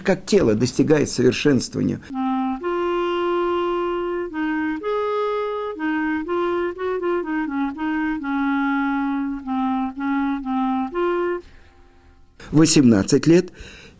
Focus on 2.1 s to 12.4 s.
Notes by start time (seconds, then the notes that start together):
2.10 C4
2.60 F4
4.30 D#4
4.80 G#4
5.75 D#4
6.24 F4
6.75 F#4
6.99 F4
7.22 D#4
7.47 C#4
7.75 D#4
8.19 C#4
9.43 C4
9.96 C#4
10.41 C4
10.91 F4